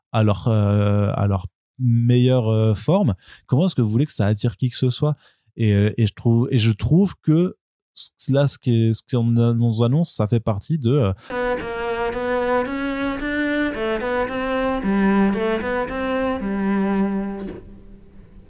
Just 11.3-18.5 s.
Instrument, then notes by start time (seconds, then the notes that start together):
cello
11.30 B3
11.60 A#3
12.13 B3
12.65 C#4
13.20 D4
13.74 A3
14.00 B3
14.28 C4
14.82 G3
15.33 A3
15.61 B3
15.88 C4
16.40 G3